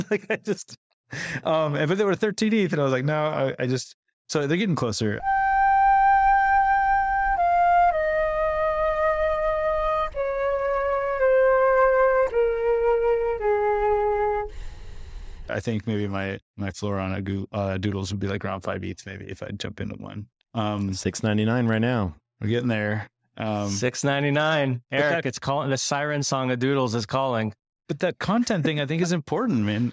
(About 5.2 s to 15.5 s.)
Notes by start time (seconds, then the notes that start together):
5.20 G5
7.37 F5
7.91 D#5
10.14 C#5
11.19 C5
12.31 A#4
13.39 G#4